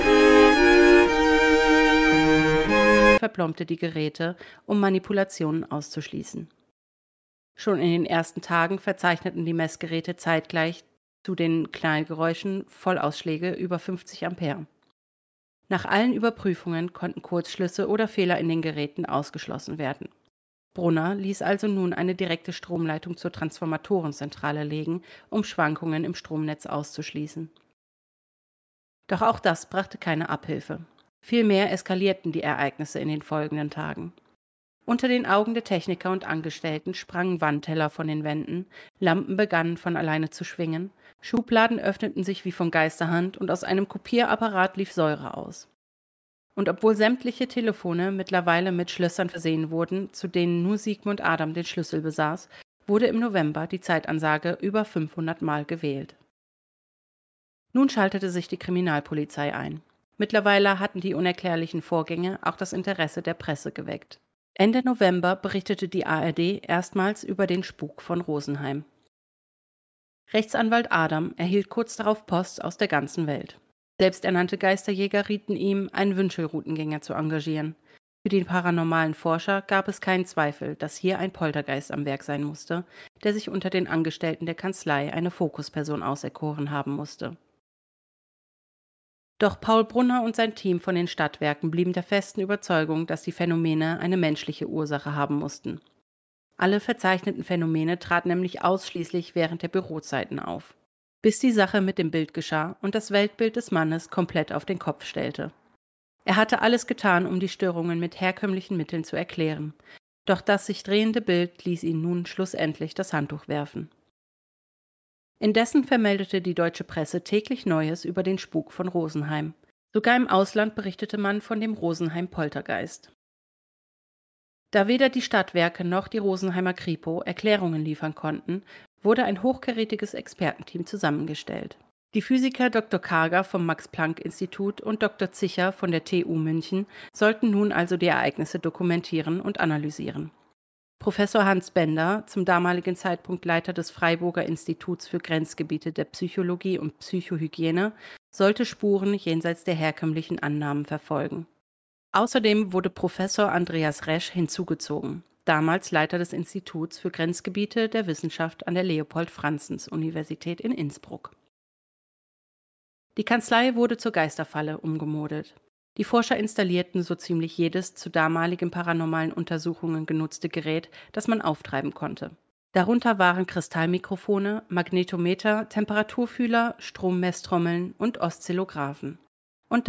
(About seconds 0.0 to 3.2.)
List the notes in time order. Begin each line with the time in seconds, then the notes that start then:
0.00 C4 D#4 G#4 G#5
0.53 D4 F4 A#4
1.07 D#4 G5
2.11 D#3
2.66 G#3 C5 G#5